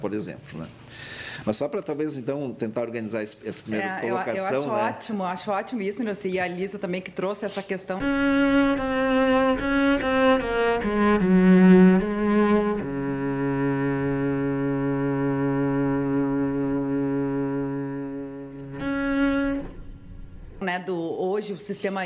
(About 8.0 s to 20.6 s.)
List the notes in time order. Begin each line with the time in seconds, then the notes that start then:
8.00 C#4
8.77 C4
9.59 C#4
10.01 C4
10.40 A#3
10.83 G#3
11.20 F#3
11.99 G#3
12.80 C#3
18.80 C#4